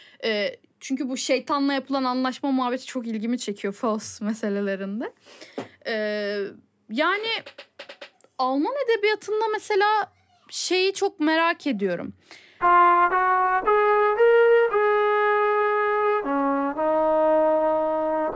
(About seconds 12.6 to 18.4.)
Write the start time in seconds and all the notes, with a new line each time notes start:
12.61 F4
13.10 F#4
13.65 G#4
14.17 A#4
14.70 G#4
16.24 C#4
16.75 D#4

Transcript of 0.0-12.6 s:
Ee, çünkü bu şeytanla yapılan anlaşma muhabbeti çok ilgimi çekiyor Faust meselelerinde. Ee, yani Alman edebiyatında mesela şeyi çok merak ediyorum.